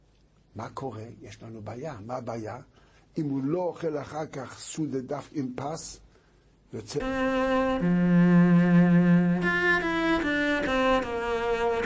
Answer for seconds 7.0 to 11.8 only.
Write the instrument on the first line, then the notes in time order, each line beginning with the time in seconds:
cello
7.00 C4
7.80 F3
9.42 F4
9.81 E4
10.22 D4
10.66 C4
11.03 A#3